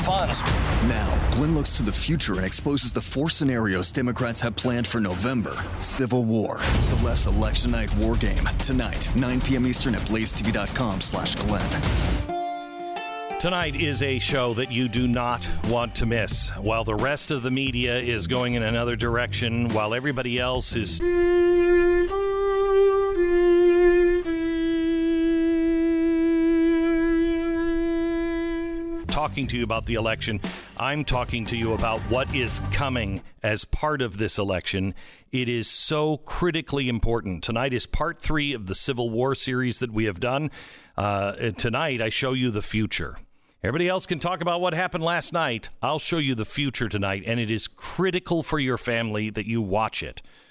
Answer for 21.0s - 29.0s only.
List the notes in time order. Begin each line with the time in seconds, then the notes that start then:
21.00 F4
22.09 G4
23.15 F4
24.24 E4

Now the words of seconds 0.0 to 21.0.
funds. Now, Glenn looks to the future and exposes the four scenarios Democrats have planned for November. Civil War. The left's election night war game. Tonight, 9 p.m. Eastern at blazetv.com slash Glenn. Tonight is a show that you do not want to miss. While the rest of the media is going in another direction, while everybody else is